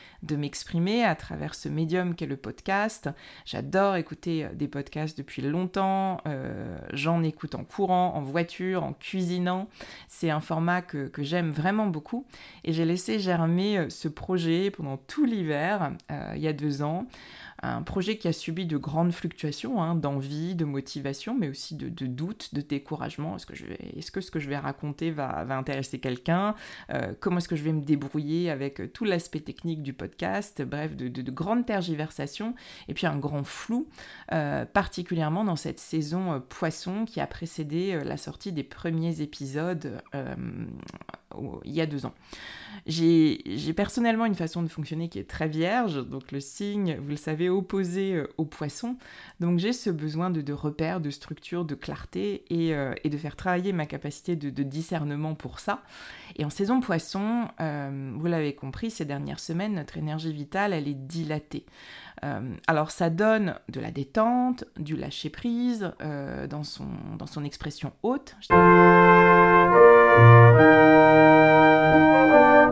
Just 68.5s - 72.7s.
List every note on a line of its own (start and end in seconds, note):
68.50 69.74 F3
68.50 70.52 F4
68.50 69.70 A4
68.50 69.71 C5
69.70 70.16 A#3
69.70 72.07 A#4
69.70 70.55 D5
70.16 70.55 A#2
70.52 71.89 D#3
70.52 72.27 D#4
70.52 72.72 G5
71.91 72.32 D#4
72.11 72.30 C5
72.30 72.72 B3
72.30 72.72 D4
72.30 72.71 D5